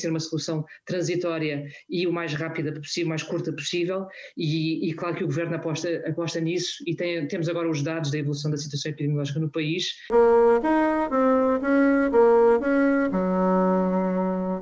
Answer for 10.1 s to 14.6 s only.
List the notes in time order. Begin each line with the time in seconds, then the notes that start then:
10.10 A#3
10.62 D#4
11.10 C4
11.61 C#4
12.11 A#3
12.60 C#4
13.11 F#3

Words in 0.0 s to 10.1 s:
ser uma solução transitória e o mais rápida possível, mais curta possível, e, e claro que o Governo aposta, aposta nisso e tem, temos agora os dados da evolução da situação epidemiológica no país,